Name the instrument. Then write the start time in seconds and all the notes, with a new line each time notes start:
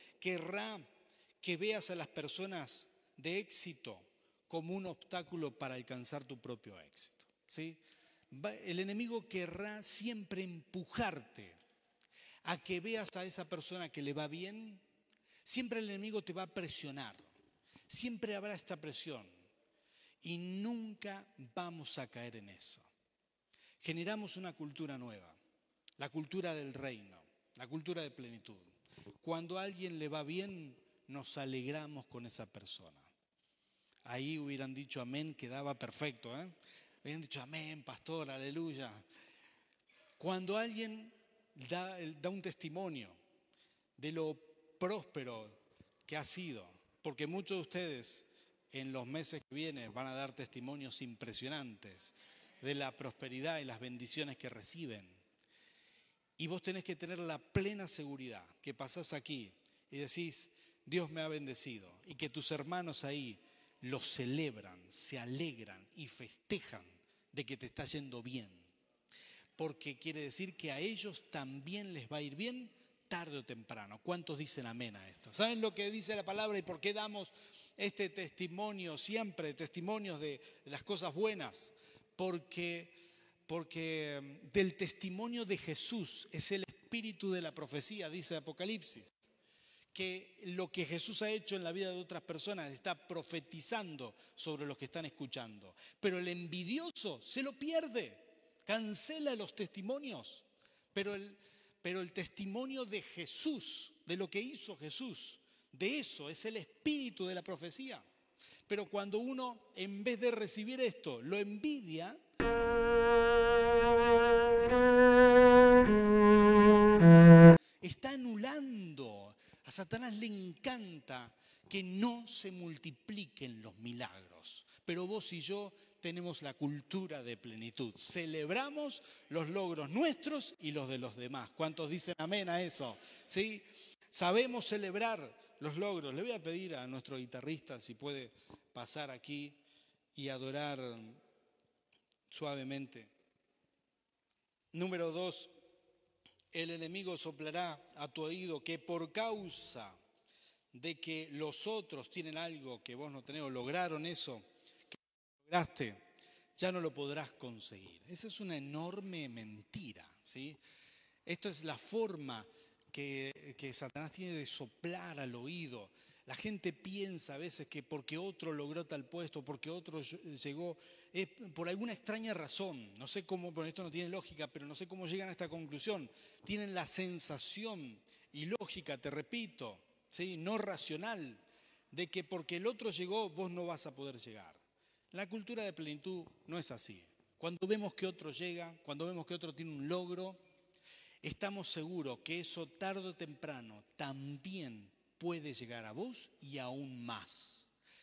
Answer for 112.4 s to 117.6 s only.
cello
112.40 A#3
114.69 B3
115.86 G#3
117.00 E3